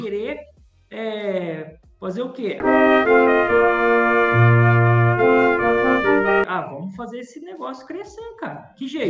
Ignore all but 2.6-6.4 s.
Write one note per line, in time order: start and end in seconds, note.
2.60 3.04 C4
2.60 3.03 D#4
2.60 3.05 G4
2.60 3.06 D#5
3.04 3.46 A3
3.04 3.46 C4
3.04 6.03 F4
3.04 3.27 F5
3.27 3.48 D#5
3.46 5.16 A#3
3.46 4.32 A#3
3.46 5.17 D5
4.32 5.17 A#2
5.17 5.59 A3
5.17 5.59 C4
5.17 5.58 F5
5.58 5.80 A#3
5.58 6.02 A#3
5.58 6.22 D5
5.81 6.03 C4
6.02 6.44 G3
6.02 6.23 D4
6.02 6.44 A#4
6.23 6.44 G4
6.23 6.44 D#5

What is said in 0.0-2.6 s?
querer é, Fazer o quê?